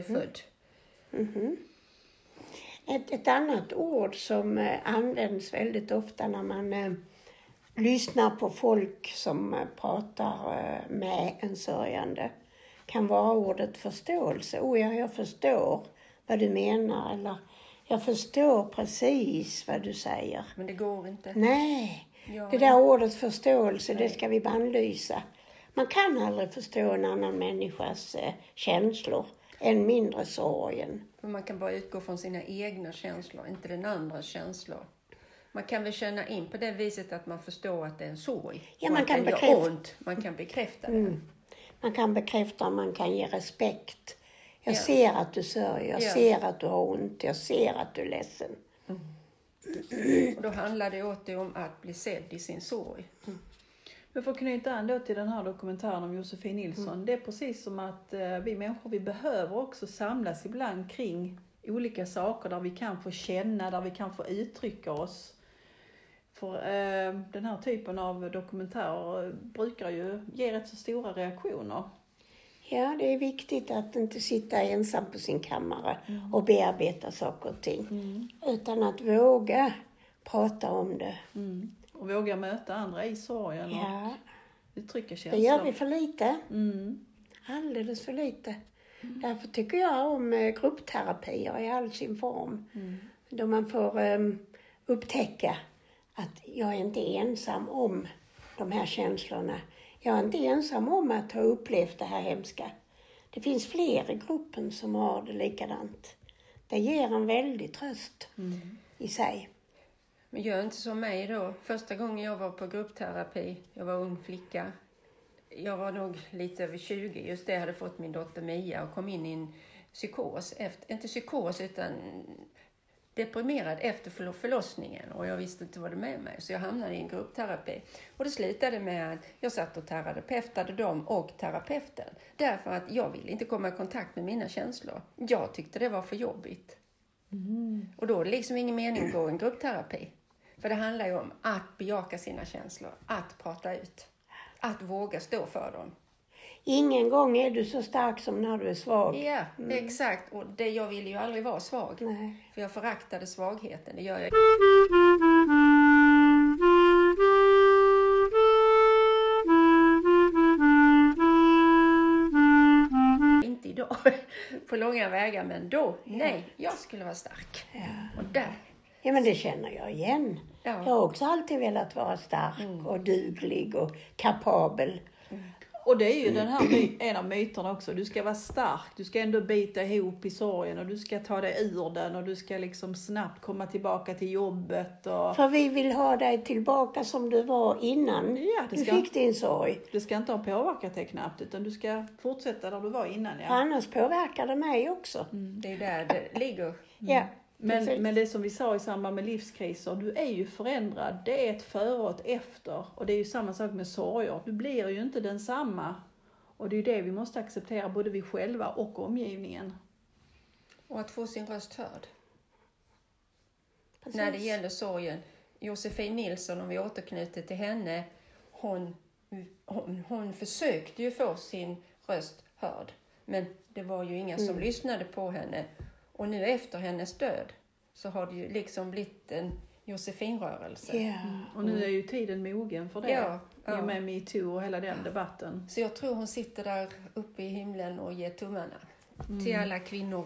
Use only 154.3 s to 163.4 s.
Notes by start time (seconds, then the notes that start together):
154.32 A4
154.58 G4
154.89 F4
155.18 E4
155.46 D4
156.58 F4
157.16 G4
158.31 A4
159.44 E4
160.01 F4
160.31 E4
160.56 D4
161.16 E4
162.30 D4
162.88 C4
163.17 D4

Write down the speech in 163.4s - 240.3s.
inte idag på långa vägar. Men då, nej, jag skulle vara stark. Och där, Ja, men det känner jag igen. Ja. Mm. Jag har också alltid velat vara stark och duglig och kapabel. Och det är ju den här my- en av myterna också. Du ska vara stark, du ska ändå bita ihop i sorgen och du ska ta dig ur den och du ska liksom snabbt komma tillbaka till jobbet. Och... För vi vill ha dig tillbaka som du var innan Ja, du ska- fick din sorg. Det ska inte ha påverkat dig knappt utan du ska fortsätta där du var innan. För Ja. annars påverkar det mig också. det är där det ligger. Ja, Men, precis. men det som vi sa i samband med livskriser, du är ju förändrad. Det är ett före och ett efter. Och det är ju samma sak med sorger. Du blir ju inte densamma. Och det är ju det vi måste acceptera, både vi själva och omgivningen. Och att få sin röst hörd. precis. När det gäller sorgen. Josefin Nilsson, om vi återknyter till henne, hon, hon, hon försökte ju få sin röst hörd. Men det var ju inga som lyssnade på henne. Och nu efter hennes död så har det ju liksom blivit en Josefinrörelse. Ja. Och nu är ju tiden mogen för det. Ja, I och med metoo och hela den debatten. Så jag tror hon sitter där uppe i himlen och ger tummarna till alla kvinnor